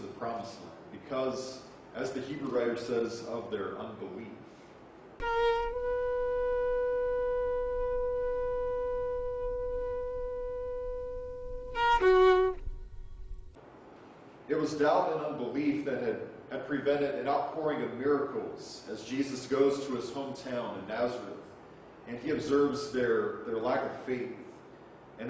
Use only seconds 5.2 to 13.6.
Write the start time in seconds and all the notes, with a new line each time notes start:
5.20 A#4
5.71 B4
11.75 A#4
12.01 F#4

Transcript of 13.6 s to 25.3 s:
It was doubt and unbelief that had, had prevented an outpouring of miracles as Jesus goes to his hometown in Nazareth and he observes their, their lack of faith. And